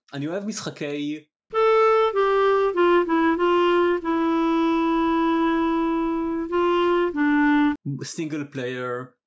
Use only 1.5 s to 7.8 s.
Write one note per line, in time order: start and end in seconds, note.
1.53 2.12 A4
2.12 2.74 G4
2.74 3.05 F4
3.05 3.37 E4
3.37 3.99 F4
4.01 6.49 E4
6.49 7.11 F4
7.12 7.75 D4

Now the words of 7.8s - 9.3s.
single player